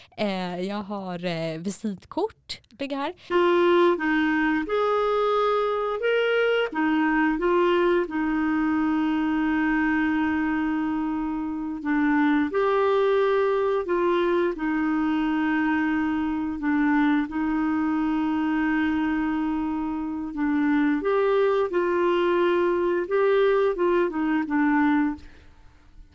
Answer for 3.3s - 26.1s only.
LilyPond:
\new Staff \with { instrumentName = "clarinet" } { \time 4/4 \tempo 4 = 88 f'4 dis'4 gis'2 | ais'4 dis'4 f'4 dis'4~ | dis'1~ | dis'8 d'4 g'2 f'8~ |
f'8 dis'2. d'8~ | d'8 dis'2.~ dis'8~ | dis'4 d'4 g'4 f'4~ | f'4 g'4 f'8 dis'8 d'4 | }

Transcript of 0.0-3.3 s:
Eh, jag har eh, visitkort ligger här.